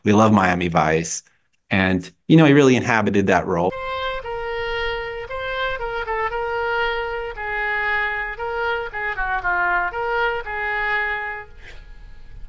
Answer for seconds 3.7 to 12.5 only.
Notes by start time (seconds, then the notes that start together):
3.70 C5
4.23 A#4
5.29 C5
5.79 A#4
6.06 A4
6.30 A#4
7.36 G#4
8.37 A#4
8.92 G#4
9.16 F#4
9.42 F4
9.91 A#4
10.45 G#4